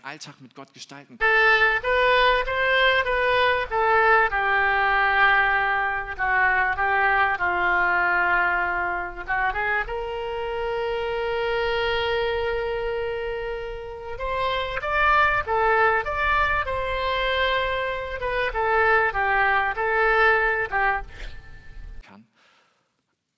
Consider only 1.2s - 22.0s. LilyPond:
\new Staff \with { instrumentName = "oboe" } { \time 4/4 \tempo 4 = 97 a'4 b'4 c''4 b'4 | a'4 g'2. | fis'4 g'4 f'2~ | f'4 fis'8 gis'8 ais'2~ |
ais'1~ | ais'4 c''4 d''4 a'4 | d''4 c''2~ c''8 b'8 | a'4 g'4 a'4. g'8 | }